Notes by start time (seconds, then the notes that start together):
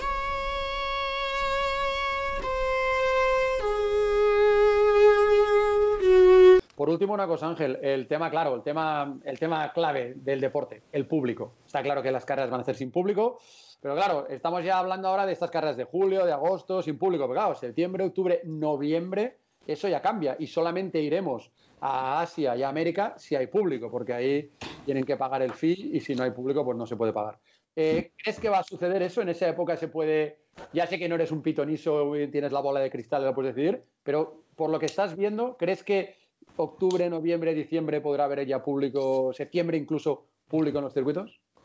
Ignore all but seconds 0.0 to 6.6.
0.00 C#5
2.42 C5
3.60 G#4
6.00 F#4